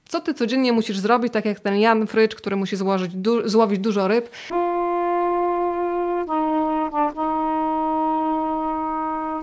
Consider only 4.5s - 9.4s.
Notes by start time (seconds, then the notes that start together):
4.50 F4
6.25 D#4
6.89 D4
7.13 D#4